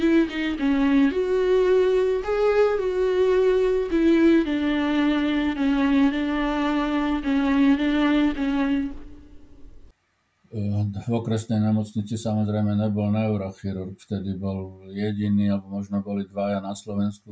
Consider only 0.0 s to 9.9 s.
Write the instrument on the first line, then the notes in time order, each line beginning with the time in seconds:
viola
0.00 E4
0.29 D#4
0.59 C#4
1.11 F#4
2.23 G#4
2.78 F#4
3.91 E4
4.45 D4
5.56 C#4
6.11 D4
7.23 C#4
7.77 D4
8.35 C#4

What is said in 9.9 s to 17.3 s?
v okresnej nemocnici samozrejme nebol neurochirurg, vtedy bol jediný, alebo možno boli dvaja na Slovensku